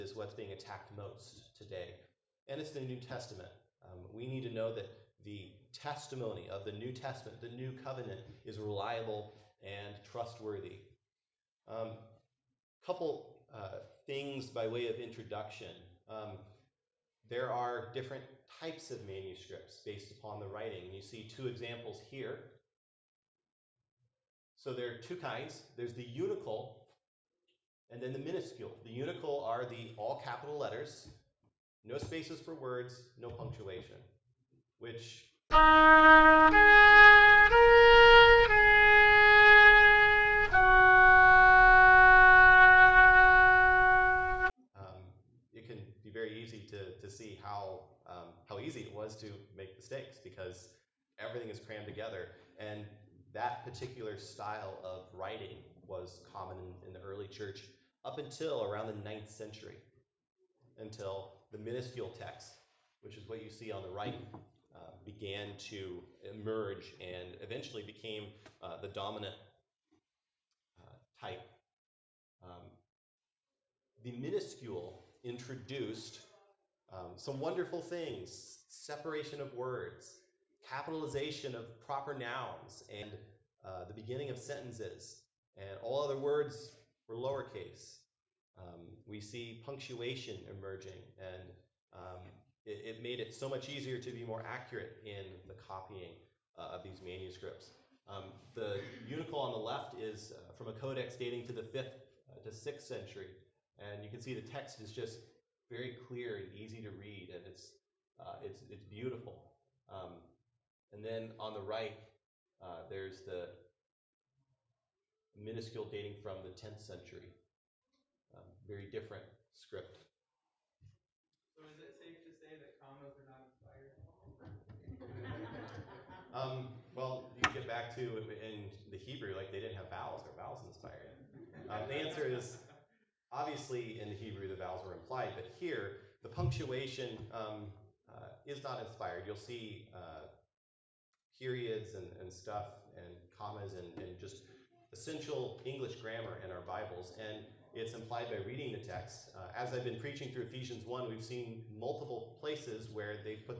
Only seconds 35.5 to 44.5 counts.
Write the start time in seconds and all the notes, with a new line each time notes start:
35.52 D#4
36.51 G#4
37.50 A#4
38.48 G#4
40.52 F#4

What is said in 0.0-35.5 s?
is what's being attacked most today. And it's the New Testament. Um, we need to know that the testimony of the New Testament, the New Covenant, is reliable and trustworthy. A um, couple uh, things by way of introduction. Um, there are different types of manuscripts based upon the writing, and you see two examples here. So there are two kinds. There's the uncial and then the minuscule. The uncial are the all capital letters, no spaces for words, no punctuation, which